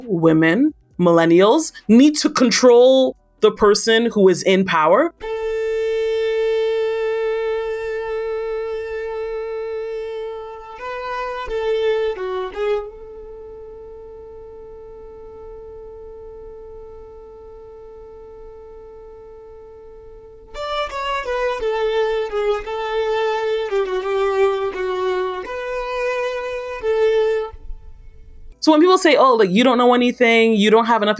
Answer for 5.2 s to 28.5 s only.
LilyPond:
\new Staff \with { instrumentName = "violin" } { \time 4/4 \tempo 4 = 86 a'1~ | a'1 | b'4 a'4 fis'8 gis'8 a'4~ | a'1~ |
a'1~ | a'2 d''8 cis''8 b'8 a'8~ | a'8 gis'8 a'4. g'16 fis'16 g'4 | fis'4 b'2 a'4 | }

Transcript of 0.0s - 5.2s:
women, millennials, need to control the person who is in power.